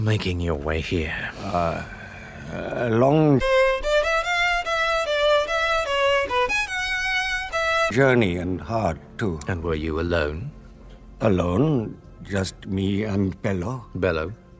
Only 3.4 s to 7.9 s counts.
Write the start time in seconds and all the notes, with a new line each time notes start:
3.40 C5
3.83 D5
4.03 E5
4.23 F5
4.64 E5
5.06 D5
5.47 E5
5.85 C#5
6.29 B4
6.48 G#5
6.67 F#5
7.52 E5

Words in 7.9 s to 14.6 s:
journey and hard, too. And were you alone? Alone? Just me and Bello. Bello?